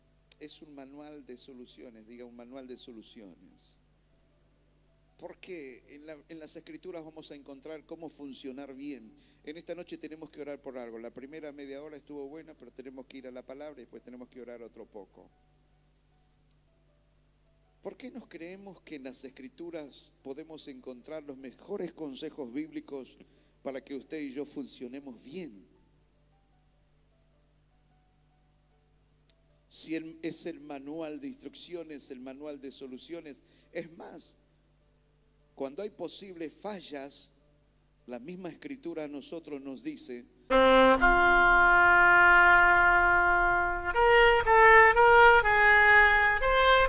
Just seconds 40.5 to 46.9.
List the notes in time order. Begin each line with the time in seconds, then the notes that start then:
40.50 C4
41.00 F4
43.93 A#4
44.45 A4
44.94 A#4
45.43 G#4
46.41 C5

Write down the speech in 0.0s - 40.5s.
es un manual de soluciones, diga un manual de soluciones. Porque en, en, las escrituras vamos a encontrar cómo funcionar bien. En esta noche tenemos que orar por algo. La primera media hora estuvo buena, pero tenemos que ir a la palabra y después tenemos que orar otro poco. ¿Por qué nos creemos que en las escrituras podemos encontrar los mejores consejos bíblicos para que usted y yo funcionemos bien? Si es el manual de instrucciones, el manual de soluciones. Es más, cuando hay posibles fallas, la misma escritura a nosotros nos dice